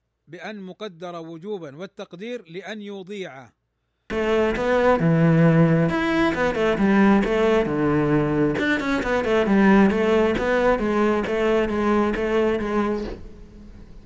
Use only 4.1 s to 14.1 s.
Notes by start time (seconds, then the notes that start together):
4.10 A3
4.56 B3
4.99 E3
5.89 E4
6.34 B3
6.55 A3
6.78 G3
7.24 A3
7.65 D3
8.58 D4
8.80 C#4
9.02 B3
9.24 A3
9.46 G3
9.90 A3
10.37 B3
10.78 G#3
11.27 A3
11.68 G#3
12.16 A3
12.59 G#3